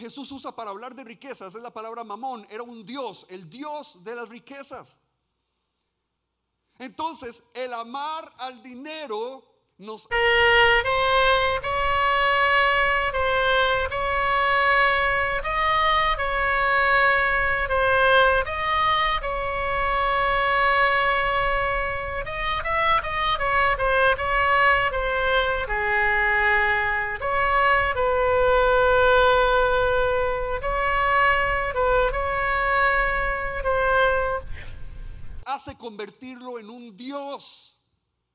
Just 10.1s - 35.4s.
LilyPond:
\new Staff \with { instrumentName = "oboe" } { \time 4/4 \tempo 4 = 79 ais'4 c''4 cis''2 | c''4 cis''2 dis''4 | cis''2 c''4 dis''4 | cis''1 |
dis''8 e''8 dis''8 cis''8 c''8 cis''4 c''8~ | c''8 gis'2 cis''4 b'8~ | b'2. cis''4~ | cis''8 b'8 cis''2 c''4 | }